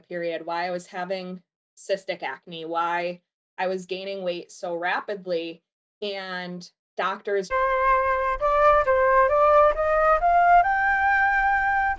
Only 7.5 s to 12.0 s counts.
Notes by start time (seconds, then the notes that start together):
7.50 C5
8.40 D5
8.85 C5
9.28 D5
9.74 D#5
10.20 F5
10.63 G5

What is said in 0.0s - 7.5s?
period, why I was having cystic acne, why I was gaining weight so rapidly. And doctors